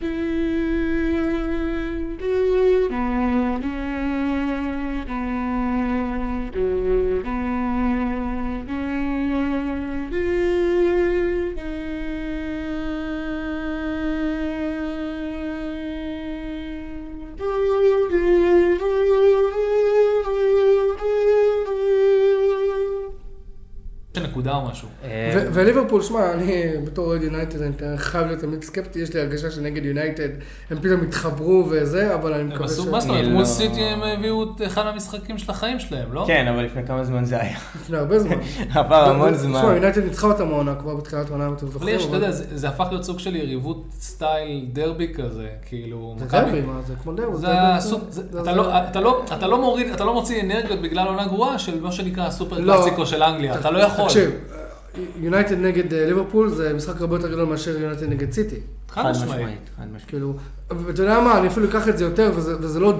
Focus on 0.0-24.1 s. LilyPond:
\new Staff \with { instrumentName = "viola" } { \time 4/4 \tempo 4 = 83 e'2. fis'4 | b4 cis'2 b4~ | b4 fis4 b2 | cis'2 f'2 |
dis'1~ | dis'1 | g'4 f'4 g'4 gis'4 | g'4 gis'4 g'2 | }